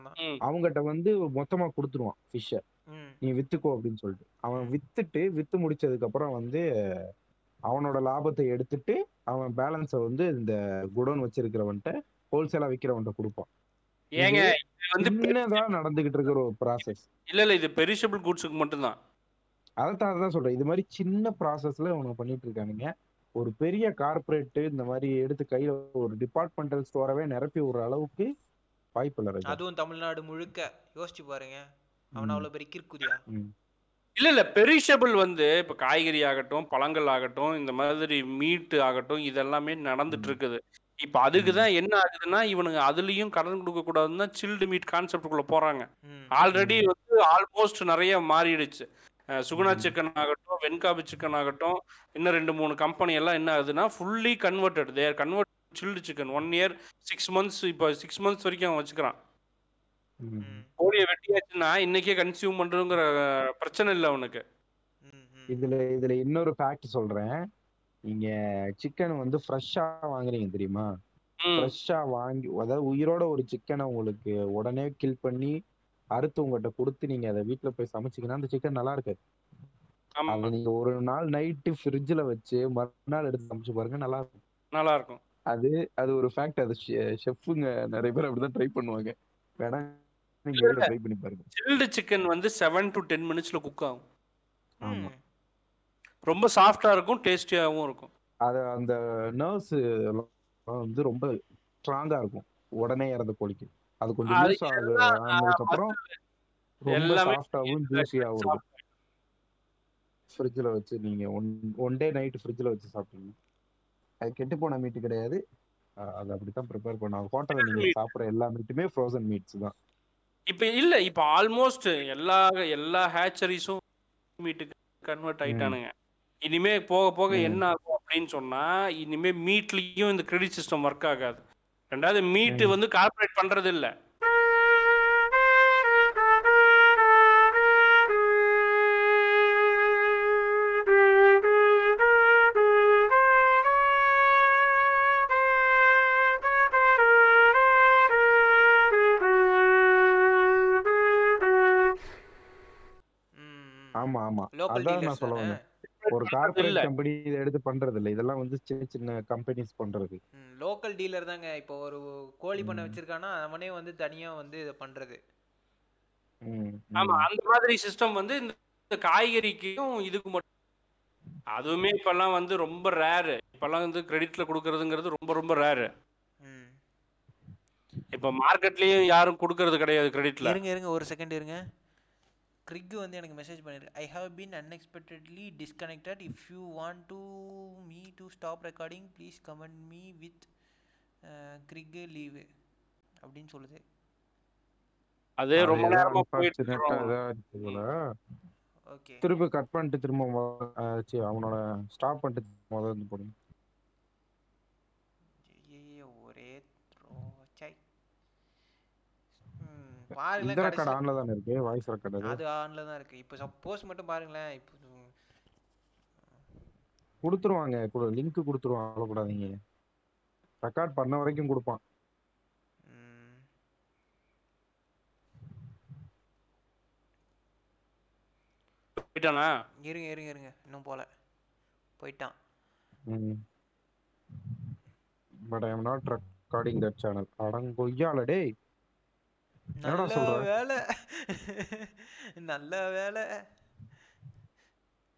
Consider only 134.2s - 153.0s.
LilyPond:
\new Staff \with { instrumentName = "trumpet" } { \time 4/4 \tempo 4 = 108 ais'2 c''4 ais'8 a'8 | ais'4 a'4 ais'4 gis'4~ | gis'1 | g'4 gis'4 ais'4 gis'4 |
c''4 cis''2. | c''2 cis''8 c''8 ais'4 | c''4 ais'4. gis'8 fis'4~ | fis'2 gis'4 fis'4 | }